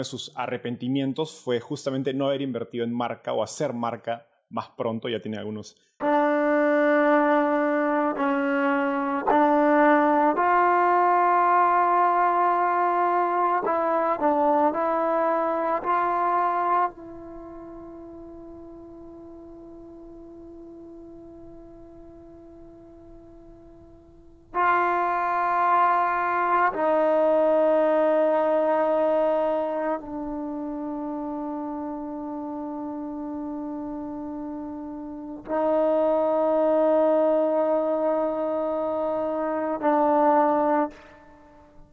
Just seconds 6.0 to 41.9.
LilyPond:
\new Staff \with { instrumentName = "trombone" } { \time 4/4 \tempo 4 = 55 d'2 cis'4 d'4 | f'2. e'8 d'8 | e'4 f'4 e'2~ | e'1~ |
e'4 f'2 dis'4~ | dis'2 d'2~ | d'2. dis'4~ | dis'2. d'4 | }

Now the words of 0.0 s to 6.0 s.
sus arrepentimientos fue justamente no haber invertido en marca o hacer marca más pronto, ya tiene algunos